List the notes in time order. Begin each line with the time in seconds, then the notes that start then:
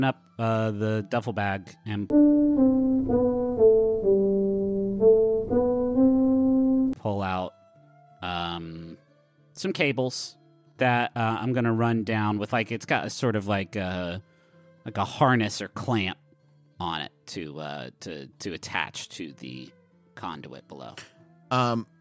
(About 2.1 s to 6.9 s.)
2.10 D4
2.56 C4
3.09 B3
3.57 A3
4.02 G3
4.99 A3
5.50 B3
5.94 C4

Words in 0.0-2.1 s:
up uh the duffel bag and